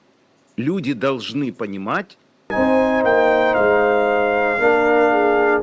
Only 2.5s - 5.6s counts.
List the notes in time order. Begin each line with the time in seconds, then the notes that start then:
2.50 C4 D#4 C5 G#5
3.03 A#3 G5
3.54 G#3 F5
4.58 A#3 D4 A#4
5.11 G#4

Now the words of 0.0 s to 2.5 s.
Люди должны понимать,